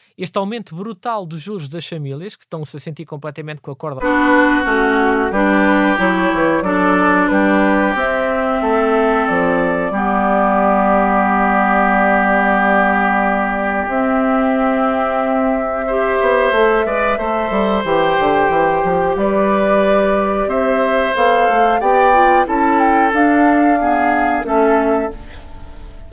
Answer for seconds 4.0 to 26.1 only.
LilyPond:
<<
  \new Staff \with { instrumentName = "flute" } { \time 4/4 \tempo 4 = 91 b'4 fis'4 b'4 cis''4 | d''4 b'4 e''2 | d''1~ | d''2. e''4~ |
e''1~ | e''4 g''2 d''4~ | d''4 e''4 f''4 g''4 | a''8 g''8 f''2 e''4 | }
  \new Staff \with { instrumentName = "oboe" } { \time 4/4 fis'2 g'2 | a'4 g'2 a'4~ | a'4 g'2.~ | g'1~ |
g'2 c''4. d''8 | c''2. b'4~ | b'4 c''2 d''4 | a'2 gis'4 a'4 | }
  \new Staff \with { instrumentName = "clarinet" } { \time 4/4 d'4 cis'4 d'4 e'4 | d'2 c'2~ | c'4 b2.~ | b2. c'4~ |
c'2 g'4 a'8 b'8 | a'4 g'2.~ | g'2 a'4 g'8 f'8 | e'4 d'4 b4 cis'4 | }
  \new Staff \with { instrumentName = "bassoon" } { \time 4/4 b4 a4 g4 fis8 e8 | fis4 g4 c'4 a4 | f4 g2.~ | g2. c'4~ |
c'2~ c'8 b8 a8 gis8 | a8 g8 e8 d8 e8 f8 g4~ | g4 c'4 b8 a8 b4 | cis'4 d'2 a4 | }
>>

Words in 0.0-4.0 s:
este aumento brutal dos juros das famílias, que estão-se a sentir completamente com a corda